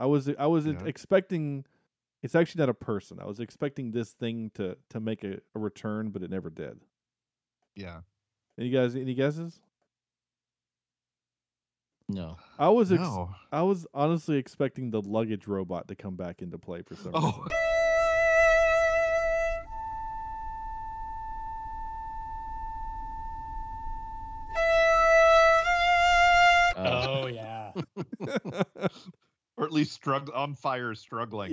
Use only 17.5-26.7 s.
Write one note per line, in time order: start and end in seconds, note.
17.50 19.65 E5
19.65 24.55 A5
24.55 25.64 E5
25.64 26.73 F5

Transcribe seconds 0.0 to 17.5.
I was. I was Yeah. expecting. It's actually not a person. I was expecting this thing to to make a, a return, but it never did. yeah. Any guys? Any guesses? No. I was. Ex- No. I was honestly expecting the luggage robot to come back into play for some Oh,